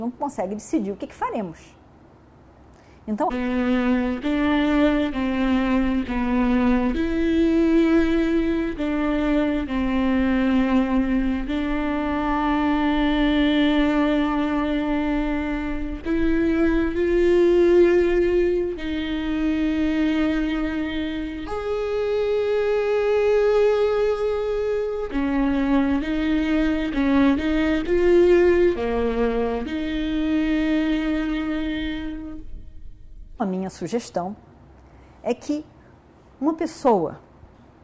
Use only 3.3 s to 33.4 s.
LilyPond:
\new Staff \with { instrumentName = "viola" } { \time 4/4 \tempo 4 = 66 b4 d'4 c'4 b4 | e'2 d'4 c'4~ | c'4 d'2.~ | d'2 e'4 f'4~ |
f'4 dis'2. | gis'1 | cis'4 dis'4 cis'8 dis'8 f'4 | ais4 dis'2. | }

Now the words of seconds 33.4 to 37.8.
a minha sugestão é que uma pessoa